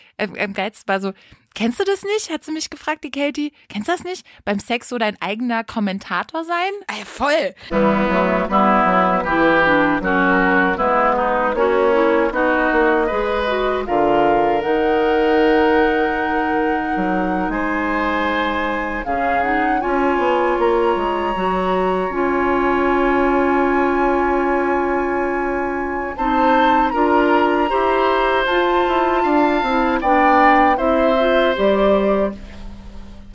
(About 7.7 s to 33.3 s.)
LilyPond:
<<
  \new Staff \with { instrumentName = "flute" } { \time 4/4 \tempo 4 = 78 e'4 b'2 ais'4 | b'4 cis''4 dis''2 | f''4 fis''2.~ | fis''8. gis''2 f''8 fis''8 gis''16~ |
gis''8. ais''2 gis''4~ gis''16~ | gis''1 | a''4 ais''2 a''4~ | a''4 g''4 e''4 d''4 | }
  \new Staff \with { instrumentName = "oboe" } { \time 4/4 b4 e'4 g'4 fis'4 | e'8 dis'8 cis'4 fis'4 b'4 | ais'1~ | ais'8. c''2 gis'4 cis''16~ |
cis''1~ | cis''1 | c''4 ais'4 c''2 | f''4 d''4 c''2 | }
  \new Staff \with { instrumentName = "clarinet" } { \time 4/4 g8 a8 b4 e'8 d'8 cis'4 | b4 fis'8 e'8 dis'4 gis'8 fis'8 | f'4 dis'2.~ | dis'2~ dis'8. cis'8 dis'8 f'16~ |
f'4.~ f'16 fis'4 f'4~ f'16~ | f'1 | dis'4 f'4 g'4 f'4~ | f'8 e'8 d'4 e'8 f'8 g'4 | }
  \new Staff \with { instrumentName = "bassoon" } { \time 4/4 e8 fis8 g8 fis8 e4 fis4 | gis4 ais4 b8 ais8 gis4 | d4 dis2. | fis8. gis2 cis4 cis'16~ |
cis'16 b8 ais8 gis8 fis4 cis'4~ cis'16~ | cis'1 | c'4 d'4 e'4 f'8 e'8 | d'8 c'8 b4 c'4 g4 | }
>>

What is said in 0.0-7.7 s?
Ähm, ähm, geilst war so, kennst du das nicht? Hat sie mich gefragt, die Katie. Kennst du das nicht? Beim Sex so dein eigener Kommentator sein? Ah ja, voll.